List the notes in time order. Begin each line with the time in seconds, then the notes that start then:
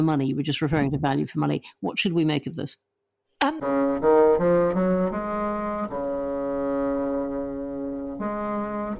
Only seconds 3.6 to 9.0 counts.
3.60 C#3
4.01 D#3
4.38 F3
4.74 F#3
5.10 G#3
5.89 C#3
8.18 G#3